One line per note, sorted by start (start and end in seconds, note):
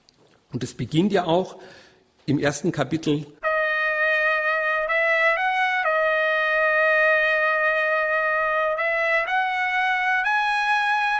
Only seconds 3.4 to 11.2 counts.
3.43 4.88 D#5
4.88 5.36 E5
5.36 5.84 F#5
5.84 8.77 D#5
8.77 9.26 E5
9.26 10.24 F#5
10.24 11.19 G#5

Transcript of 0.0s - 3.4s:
Und es beginnt ja auch im ersten Kapitel